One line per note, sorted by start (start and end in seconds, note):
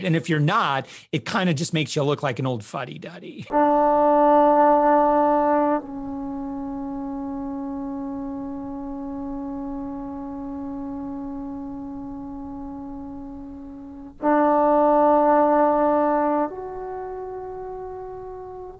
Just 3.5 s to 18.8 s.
3.50 5.80 D4
5.80 14.17 C#4
14.22 16.49 D4
16.49 18.79 F#4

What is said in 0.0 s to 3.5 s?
And if you're not, it kind of just makes you look like an old fuddy duddy.